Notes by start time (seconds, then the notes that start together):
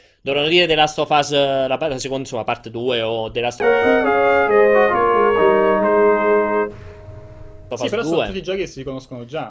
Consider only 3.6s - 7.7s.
3.60 A#3 A#4 C#5 F#5
3.82 C4 D#5
4.02 C#4 G#4 C#5 F5
4.47 G#3 C5 D#5
4.74 F#4
4.89 A#3 F4 A#4 C#5
5.13 G#3
5.36 G3 D#4
5.78 G#3 G#4 C5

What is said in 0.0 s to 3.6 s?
Dovranno dire The Last of Us, la, la seconda, insomma, parte 2 o The Last